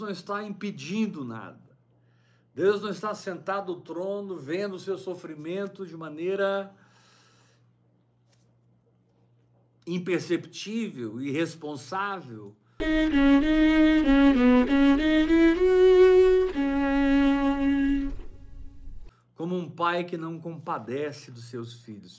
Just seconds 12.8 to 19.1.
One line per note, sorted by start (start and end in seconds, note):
12.80 13.11 D#4
13.11 13.42 C#4
13.42 14.03 D#4
14.03 14.34 C#4
14.34 14.65 B3
14.68 14.98 C#4
14.98 15.27 D#4
15.27 15.55 E4
15.55 16.48 F#4
16.54 18.09 C#4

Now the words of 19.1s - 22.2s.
como um pai que não compadece dos seus filhos.